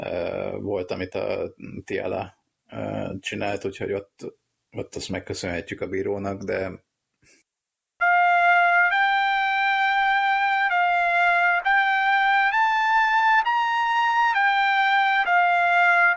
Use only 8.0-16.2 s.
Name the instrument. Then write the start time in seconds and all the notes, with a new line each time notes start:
trumpet
8.00 F5
8.91 G5
10.70 F5
11.64 G5
12.52 A5
13.45 A#5
14.34 G5
15.25 F5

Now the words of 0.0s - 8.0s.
volt, amit a Tiala csinált, úgyhogy ott, ott azt megköszönhetjük a bírónak, de